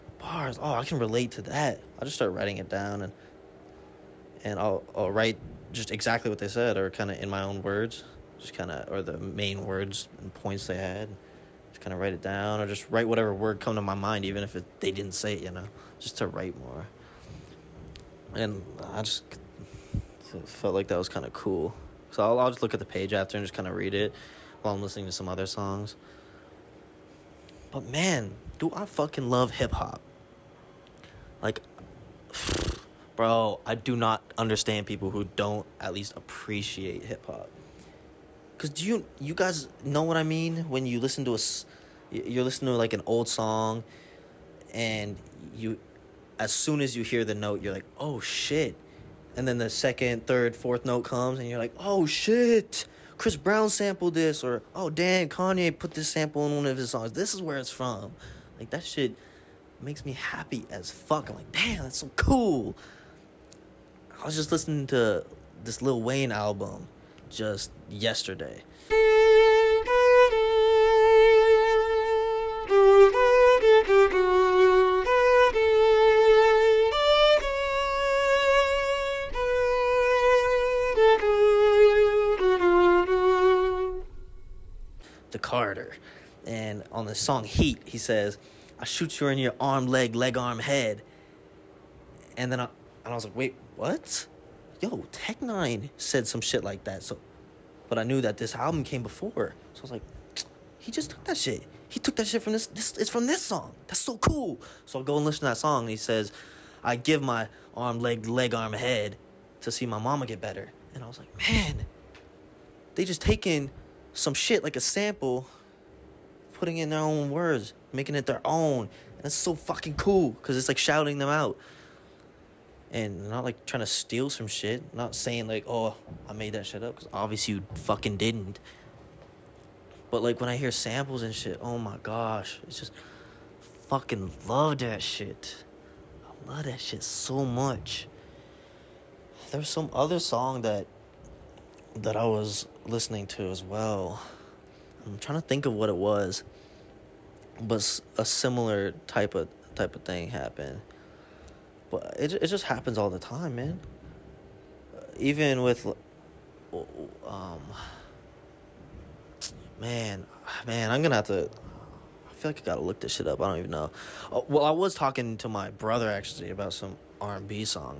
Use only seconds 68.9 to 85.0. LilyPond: \new Staff \with { instrumentName = "violin" } { \time 4/4 \tempo 4 = 127 a'2 b'4 a'4~ | a'1 | g'4 b'4 a'8 g'8 fis'4~ | fis'4 b'4 a'2~ |
a'4 d''4 cis''2~ | cis''2 b'2~ | b'4. a'8 gis'2~ | gis'8 fis'8 f'4 fis'2 | }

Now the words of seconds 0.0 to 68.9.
bars. Oh, I can relate to that. I'll just start writing it down and and I'll I'll write just exactly what they said or kind of in my own words, just kind of or the main words and points they had. Kind of write it down or just write whatever word come to my mind, even if it, they didn't say it. You know, just to write more. And I just felt like that was kind of cool. So I'll, I'll just look at the page after and just kind of read it while I'm listening to some other songs. But man, do I fucking love hip hop. Like, bro, I do not understand people who don't at least appreciate hip hop. Cause do you you guys know what I mean when you listen to a you're listening to like an old song, and you, as soon as you hear the note, you're like, oh shit, and then the second, third, fourth note comes, and you're like, oh shit, Chris Brown sampled this, or oh damn, Kanye put this sample in one of his songs. This is where it's from. Like that shit makes me happy as fuck. I'm like, damn, that's so cool. I was just listening to this Lil Wayne album just yesterday,